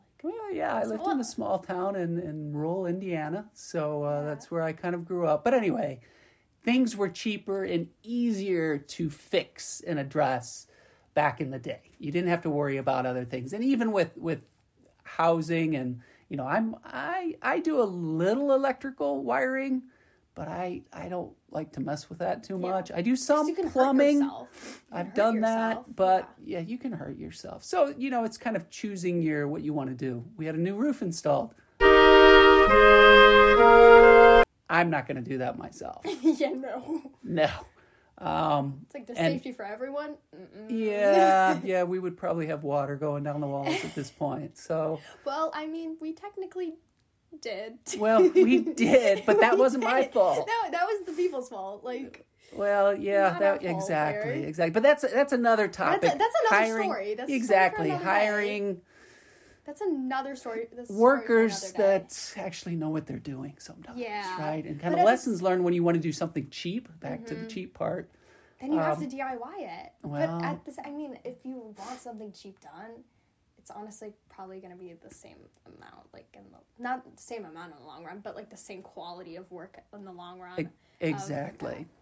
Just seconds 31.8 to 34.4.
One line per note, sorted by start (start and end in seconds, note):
31.80 32.67 D#4
31.80 32.69 G4
31.80 32.68 A#4
31.80 33.56 D#5
32.67 33.55 G#3
32.67 34.43 G#4
32.67 33.57 C5
33.55 34.43 A#3
33.55 34.01 A#4
33.55 34.43 F5
34.01 34.43 C5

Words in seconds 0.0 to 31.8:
Like Well, yeah, I lived in a small town in, in rural Indiana, so uh, that's where I kind of grew up. But anyway, things were cheaper and easier to fix and address back in the day. You didn't have to worry about other things, and even with with housing and you know, I'm I I do a little electrical wiring, but I I don't like to mess with that too Yeah. much. I do some you can hurt plumbing. I've done yourself. that, but yeah. you can hurt yourself. So, you know, it's kind of choosing your what you want to do. We had a new roof installed.